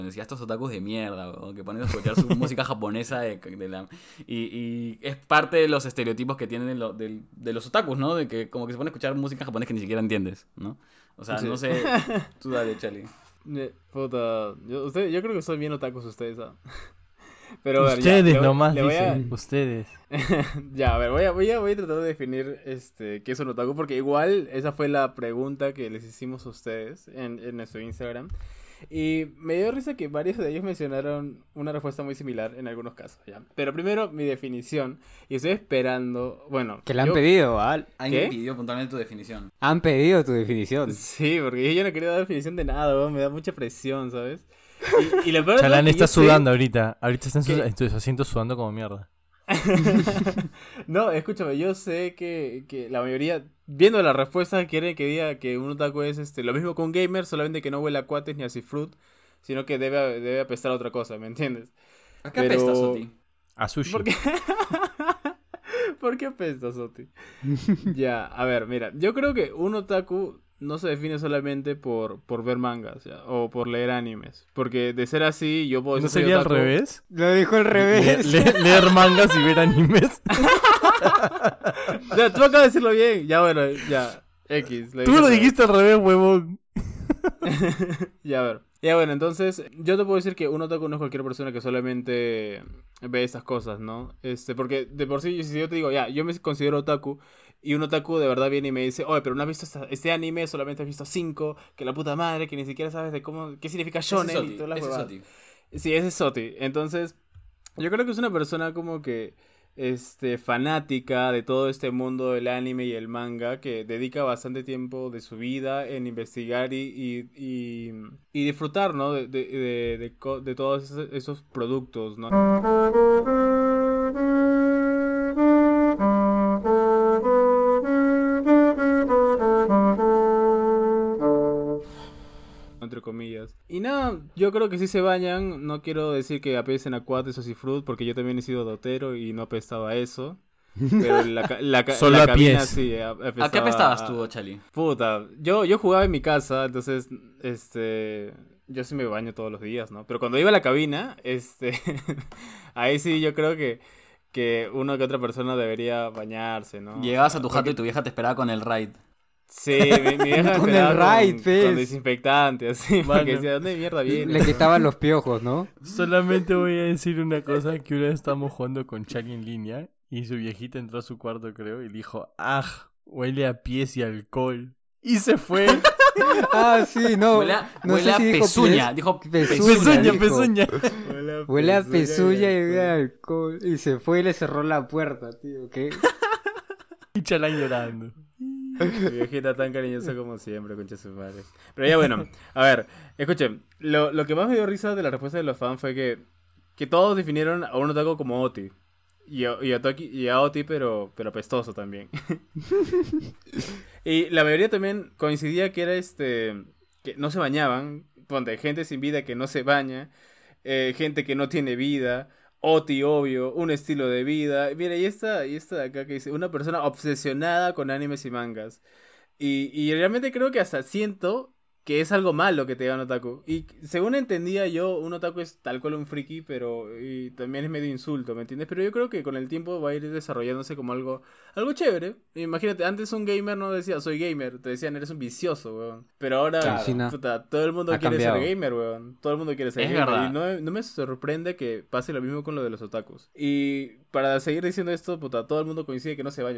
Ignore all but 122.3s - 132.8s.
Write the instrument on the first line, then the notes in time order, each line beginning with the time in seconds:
bassoon
122.30 G3
122.61 A3
122.91 A#3
123.24 C4
124.13 C#4
125.35 D4
125.98 G3
126.63 A3
127.21 B3
127.81 C#4
128.44 D4
128.75 C#4
129.07 B3
129.38 A3
129.67 G3
129.96 A3
131.17 D3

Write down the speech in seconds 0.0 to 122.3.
Y decía, estos otakus de mierda, o que ponen a escuchar su música japonesa de, de la... Y, y es parte de los estereotipos que tienen de, lo- de los otakus, ¿no? De que como que se pone a escuchar música japonesa que ni siquiera entiendes, ¿no? O sea, Sí. no sé... Tú dale, Charlie. Eh, Puta, yo, usted- yo creo que son bien otakus ustedes, ¿ah? Pero a ver, ya, ustedes voy- nomás a- dicen, ustedes. ya, a ver, voy a, voy, a, voy a tratar de definir este, qué es un otaku, porque igual esa fue la pregunta que les hicimos a ustedes en, en nuestro Instagram. Y me dio risa que varios de ellos mencionaron una respuesta muy similar en algunos casos, ¿ya? Pero primero, mi definición, y estoy esperando, bueno... Que la han yo- pedido, ¿ah? Alguien ¿Qué? pidió puntualmente tu definición. Han pedido tu definición. Sí, porque yo no quería dar definición de nada, weón, me da mucha presión, ¿sabes? Y, y lo peor de todo Chalán es que está sé- sudando ahorita. Ahorita está en sus, en sus asientos sudando como mierda. no, escúchame, yo sé que, que la mayoría, viendo la respuesta, quiere que diga que un otaku es este, lo mismo que un gamer, solamente que no huele a cuates ni a cifrut, sino que debe, debe apestar a otra cosa, ¿me entiendes? ¿A qué Pero- apesta, Soti? A sushi. ¿Por qué? ¿Por qué apesta, Soti? ya, a ver, mira, yo creo que un otaku no se define solamente por, por ver mangas ya, o por leer animes, porque de ser así, yo puedo ¿No decir sería al revés? Lo dijo al revés. le- leer mangas y ver animes. Ya, tú acabas de decirlo bien, ya bueno, ya, X. Tú lo dijiste al revés, huevón. Ya, a ver. Ya, bueno, entonces, yo te puedo decir que un otaku no es cualquier persona que solamente ve estas cosas, ¿no? Este, porque de por sí, si yo te digo, ya, yo me considero otaku, y un otaku de verdad viene y me dice, oye, pero no has visto esta- este anime, solamente has visto cinco, que la puta madre, que ni siquiera sabes de cómo, qué significa es shonen Soti, y todas las ese es huevadas". Soti. Sí, ese es Soti. Entonces, yo creo que es una persona como que este fanática de todo este mundo del anime y el manga que dedica bastante tiempo de su vida en investigar y, y, y- y disfrutar, ¿no? De, de, de- de todos esos, productos, ¿no?